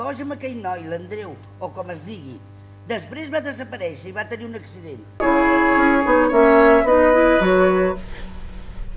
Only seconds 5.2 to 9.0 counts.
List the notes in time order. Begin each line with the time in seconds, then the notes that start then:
5.20 C#3 E4 G#4 C#5
5.76 C#4
6.02 B3 D#4
6.28 A#3 C#4 C#5 E5
6.83 B3 D#4 B4 D#5
7.13 E4
7.40 F#3 F#4 C#5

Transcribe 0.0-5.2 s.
boja amb aquell noi, l'Andreu, o com es digui. Després va desaparèixer i va tenir un accident.